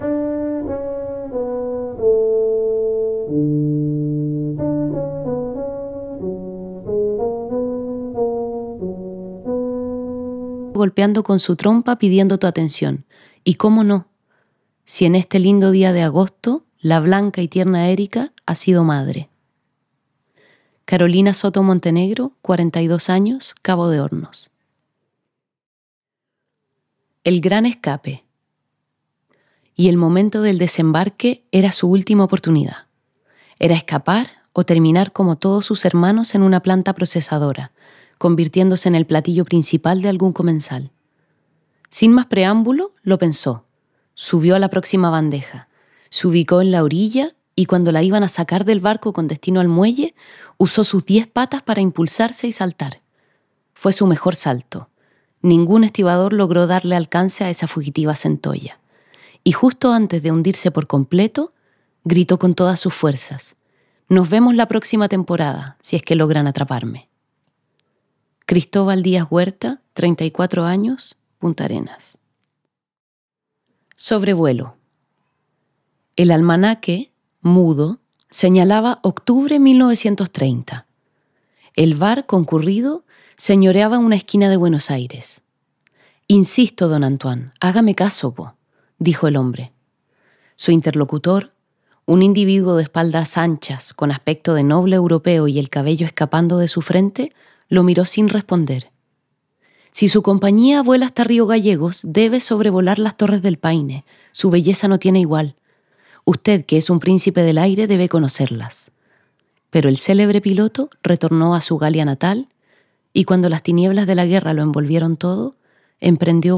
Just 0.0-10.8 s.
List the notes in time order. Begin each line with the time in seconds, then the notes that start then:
0.00 D4
0.66 C#4
1.32 B3
1.98 A3
3.27 D3
4.58 D4
4.92 C#4
5.24 B3
5.54 C#4
6.20 F#3
6.85 G#3
7.18 A#3
7.49 B3
8.14 A#3
8.79 F#3
9.44 B3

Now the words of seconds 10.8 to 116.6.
golpeando con su trompa pidiendo tu atención. Y cómo no, si en este lindo día de agosto la blanca y tierna Erika ha sido madre. Carolina Soto Montenegro, 42 años, Cabo de Hornos. El gran escape. Y el momento del desembarque era su última oportunidad. Era escapar o terminar como todos sus hermanos en una planta procesadora, convirtiéndose en el platillo principal de algún comensal. Sin más preámbulo, lo pensó. Subió a la próxima bandeja, se ubicó en la orilla y cuando la iban a sacar del barco con destino al muelle, usó sus diez patas para impulsarse y saltar. Fue su mejor salto. Ningún estibador logró darle alcance a esa fugitiva centolla. Y justo antes de hundirse por completo, gritó con todas sus fuerzas. Nos vemos la próxima temporada, si es que logran atraparme. Cristóbal Díaz Huerta, 34 años, Punta Arenas. Sobrevuelo. El almanaque, mudo, señalaba octubre 1930. El bar concurrido señoreaba una esquina de Buenos Aires. Insisto, don Antoine, hágame caso, po, dijo el hombre. Su interlocutor, un individuo de espaldas anchas, con aspecto de noble europeo y el cabello escapando de su frente, lo miró sin responder. Si su compañía vuela hasta Río Gallegos, debe sobrevolar las torres del Paine. Su belleza no tiene igual. Usted, que es un príncipe del aire, debe conocerlas. Pero el célebre piloto retornó a su Galia natal y cuando las tinieblas de la guerra lo envolvieron todo, emprendió